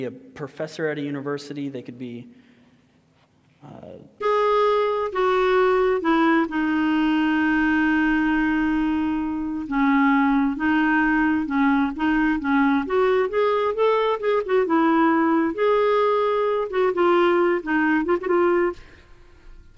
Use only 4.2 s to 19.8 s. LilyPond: \new Staff \with { instrumentName = "clarinet" } { \time 4/4 \tempo 4 = 132 gis'2 fis'2 | e'4 dis'2.~ | dis'1 | cis'2 dis'2 |
cis'4 dis'4 cis'4 fis'4 | gis'4 a'4 gis'8 fis'8 e'4~ | e'4 gis'2~ gis'8 fis'8 | f'4. dis'4 f'16 fis'16 f'4 | }